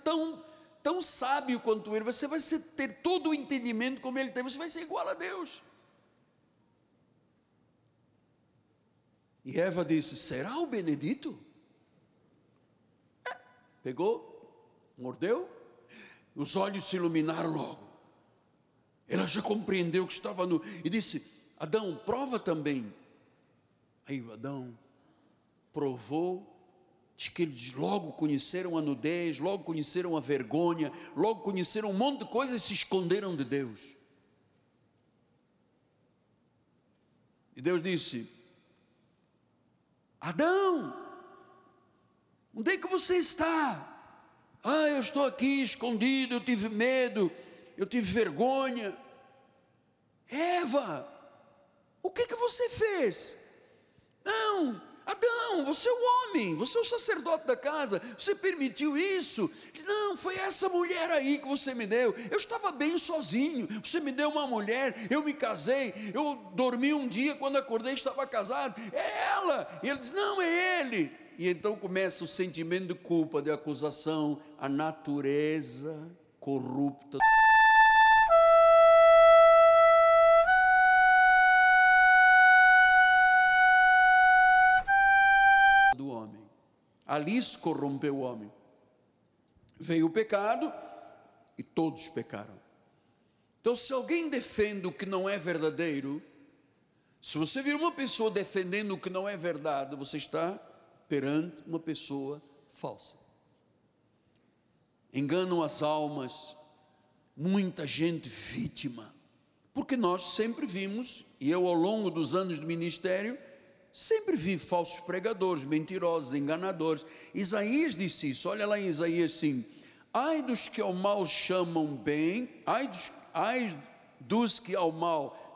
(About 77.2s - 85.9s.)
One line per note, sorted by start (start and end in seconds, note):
77.20 78.28 A5
78.28 80.45 E5
80.45 84.81 F#5
84.87 85.93 G5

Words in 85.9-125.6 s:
do homem. Ali se corrompeu o homem. Veio o pecado e todos pecaram. Então, se alguém defende o que não é verdadeiro, se você vir uma pessoa defendendo o que não é verdade, você está perante uma pessoa falsa. Enganam as almas, muita gente vítima porque nós sempre vimos, e eu ao longo dos anos de ministério, sempre vi falsos pregadores, mentirosos, enganadores. Isaías disse isso, olha lá em Isaías sim. Ai dos que ao mal chamam bem, ai dos, ai dos que ao mal